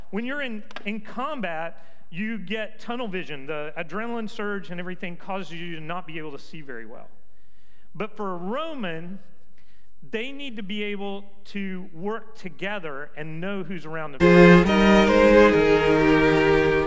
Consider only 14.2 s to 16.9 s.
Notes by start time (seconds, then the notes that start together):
14.20 F3 F4 G#4 C5
14.64 G3 D#4 A#4 D#5
15.07 G#3 C5
15.33 G#4
15.51 D#3 A#4
15.98 G4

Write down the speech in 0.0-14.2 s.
When you're in, in combat, you get tunnel vision. The adrenaline surge and everything causes you to not be able to see very well. But for a Roman, they need to be able to work together and know who's around them.